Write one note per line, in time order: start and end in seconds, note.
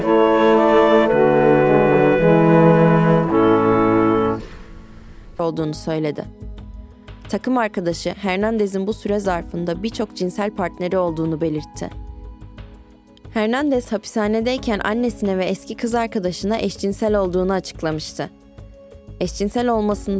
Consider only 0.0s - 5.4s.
0.00 1.10 A3
0.00 1.64 A3
0.00 1.09 E4
0.00 0.55 C#5
0.55 1.07 D5
1.07 2.19 D3
1.07 2.20 F#4
1.07 3.25 B4
1.64 1.91 G#3
1.93 2.18 F#3
2.18 3.28 E3
2.18 3.27 G#3
2.18 4.38 E4
3.29 4.38 A2
3.29 4.39 C#4
3.29 4.39 A4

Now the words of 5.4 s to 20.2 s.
olduğunu söyledi. Takım arkadaşı Hernandez'in bu süre zarfında birçok cinsel partneri olduğunu belirtti. Hernandez hapishanedeyken annesine ve eski kız arkadaşına eşcinsel olduğunu açıklamıştı. Eşcinsel olmasının